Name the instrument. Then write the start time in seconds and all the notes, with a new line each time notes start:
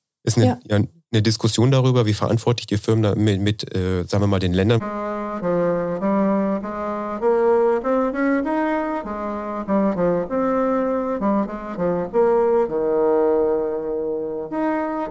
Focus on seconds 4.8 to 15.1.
bassoon
4.80 G#3
5.41 F3
6.00 G3
6.62 G#3
7.20 A#3
7.82 C4
8.12 C#4
8.44 D#4
9.04 G#3
9.67 G3
9.95 F3
10.29 C4
11.20 G3
11.46 G#3
11.77 F3
12.12 A#3
12.68 D#3
14.50 D#4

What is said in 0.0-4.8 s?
Ist eine, ja. eine Diskussion darüber, wie verantwortlich die Firmen mit, mit äh, sagen wir mal, den Ländern,